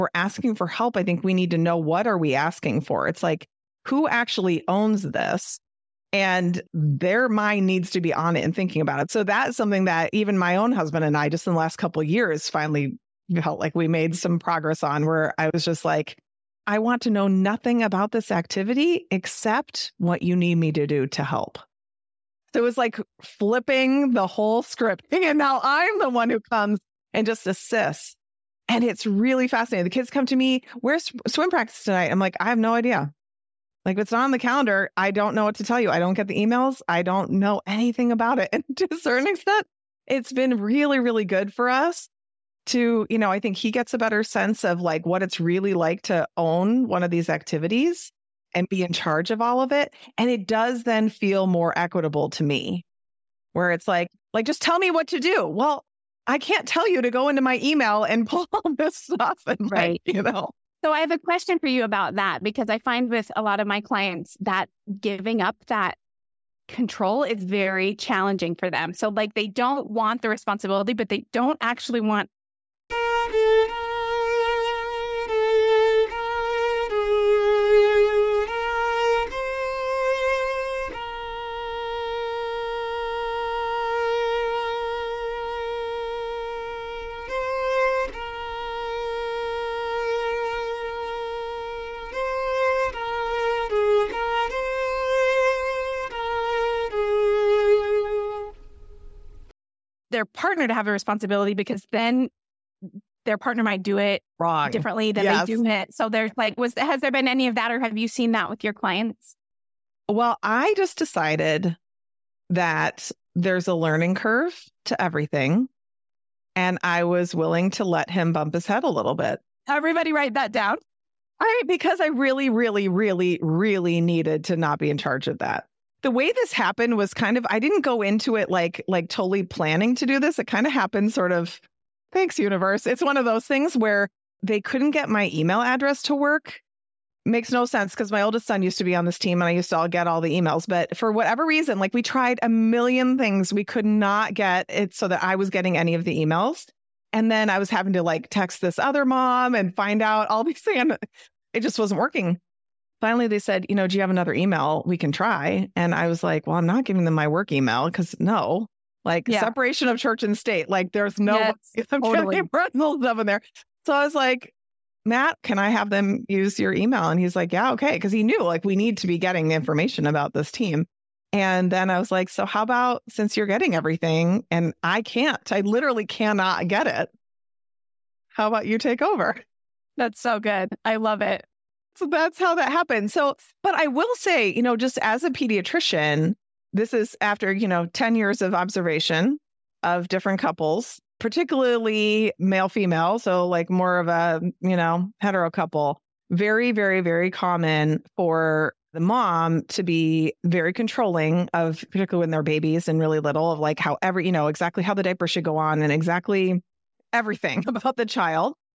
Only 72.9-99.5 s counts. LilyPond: \new Staff \with { instrumentName = "violin" } { \time 4/4 \tempo 4 = 75 ais'8 a'8 ais'2 a'4 | ais'4 gis'2 ais'4 | c''2 ais'2~ | ais'1~ |
ais'2 c''4 ais'4~ | ais'1 | c''4 ais'4 gis'8 ais'8 c''4~ | c''4 ais'4 gis'2 | }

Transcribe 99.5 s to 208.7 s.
their partner to have a responsibility because then their partner might do it Wrong. differently than Yes. they do it. So there's like, was, has there been any of that or have you seen that with your clients? Well, I just decided that there's a learning curve to everything. And I was willing to let him bump his head a little bit. Everybody write that down. I because I really, really, really, really needed to not be in charge of that. The way this happened was kind of I didn't go into it like like totally planning to do this. It kind of happened sort of thanks universe. It's one of those things where they couldn't get my email address to work. Makes no sense because my oldest son used to be on this team and I used to all get all the emails. But for whatever reason, like we tried a million things, we could not get it so that I was getting any of the emails. And then I was having to like text this other mom and find out all these things. And it just wasn't working. Finally, they said, you know, do you have another email we can try? And I was like, well, I'm not giving them my work email because no, like Yeah. separation of church and state. Like there's no, Yes, I'm totally. trying to run those stuff in there. So I was like, Matt, can I have them use your email? And he's like, yeah, okay. Cause he knew like we need to be getting information about this team. And then I was like, so how about since you're getting everything and I can't, I literally cannot get it. How about you take over? That's so good. I love it. So that's how that happened. So, but I will say, you know, just as a pediatrician, this is after, you know, 10 years of observation of different couples, particularly male female. So, like more of a, you know, hetero couple. Very, very, very common for the mom to be very controlling of, particularly when they're babies and really little, of like how every, you know, exactly how the diaper should go on and exactly everything about the child.